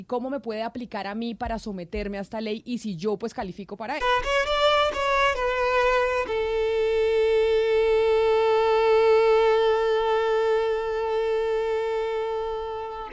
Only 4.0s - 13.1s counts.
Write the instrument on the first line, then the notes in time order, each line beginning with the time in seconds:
violin
4.00 B4
4.23 C#5
4.46 D5
4.93 C#5
5.35 B4
6.27 A4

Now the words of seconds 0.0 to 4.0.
cómo me puede aplicar a mí para someterme a esta ley y si yo pues califico para